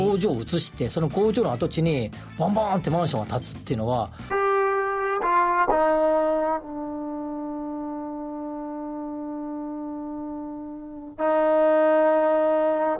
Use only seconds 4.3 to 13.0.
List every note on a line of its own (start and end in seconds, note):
4.30 5.21 G4
5.22 5.68 F4
5.70 6.61 D#4
6.61 11.18 D4
11.18 12.99 D#4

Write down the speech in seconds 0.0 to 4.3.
工場を移してその工場の跡地にバンバーンってマンションが建つっていうのは